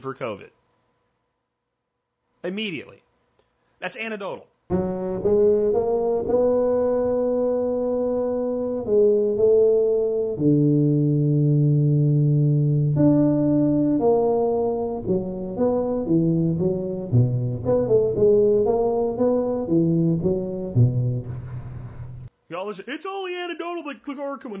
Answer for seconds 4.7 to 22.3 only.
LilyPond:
\new Staff \with { instrumentName = "tuba" } { \time 4/4 \tempo 4 = 116 fis4 gis4 ais4 b4~ | b1 | gis4 a2 d4~ | d1 |
d'2 ais2 | fis4 b4 e4 fis4 | b,4 b8 a8 gis4 ais4 | b4 e4 fis4 b,4 | }